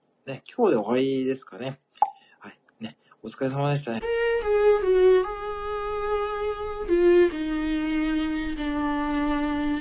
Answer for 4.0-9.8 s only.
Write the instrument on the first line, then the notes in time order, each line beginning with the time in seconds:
viola
4.02 A#4
4.42 G#4
4.82 F#4
5.24 G#4
6.88 F4
7.31 D#4
8.57 D4